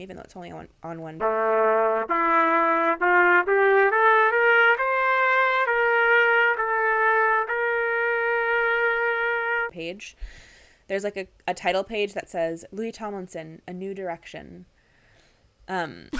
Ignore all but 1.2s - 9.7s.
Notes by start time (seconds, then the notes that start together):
1.20 A3
2.09 E4
3.00 F4
3.46 G4
3.91 A4
4.31 A#4
4.78 C5
5.66 A#4
6.57 A4
7.48 A#4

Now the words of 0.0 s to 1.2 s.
even though it's only on, on one